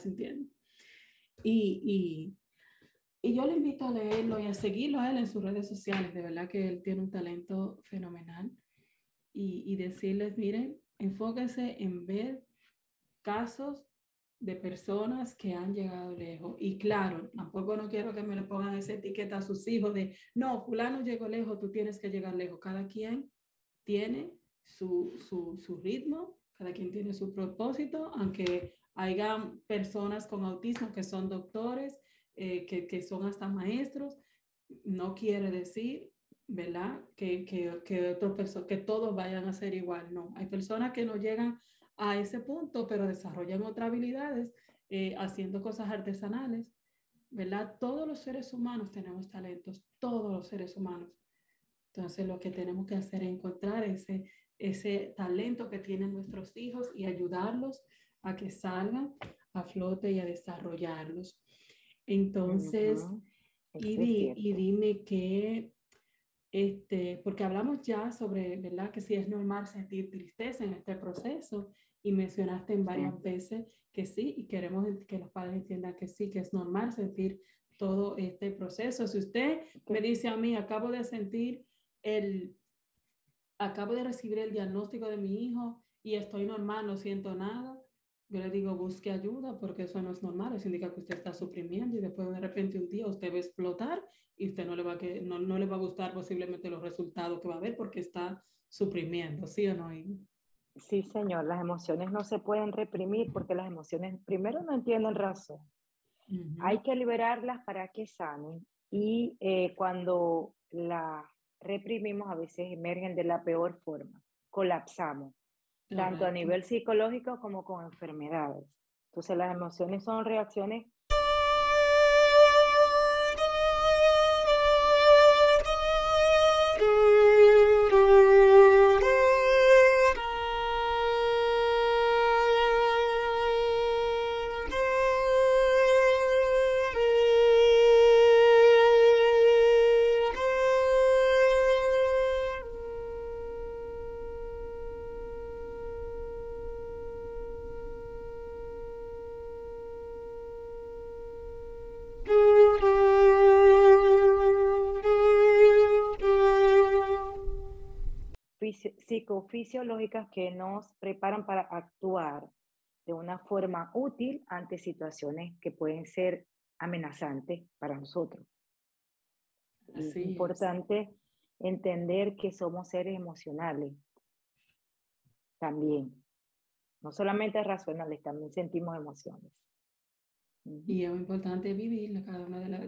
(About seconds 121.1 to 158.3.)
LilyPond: \new Staff \with { instrumentName = "violin" } { \time 4/4 \tempo 4 = 53 d''2 dis''4 d''4 | dis''4 gis'4 g'4 c''4 | ais'1 | c''2 ais'2~ |
ais'4 c''2 ais'4~ | ais'1~ | ais'2.~ ais'8 gis'8 | g'2 gis'4 g'4 | }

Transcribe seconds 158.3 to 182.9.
psicofisiológicas que nos preparan para actuar de una forma útil ante situaciones que pueden ser amenazantes para nosotros. es importante entender que somos seres emocionales también. No solamente racionales, también sentimos emociones. Y es muy importante vivir cada una de,